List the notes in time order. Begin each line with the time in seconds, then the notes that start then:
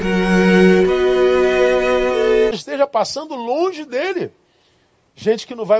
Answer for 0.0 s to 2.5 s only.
0.00 F#3 F#4 A#4 F#5
0.85 B3 B4 D#5
2.13 A4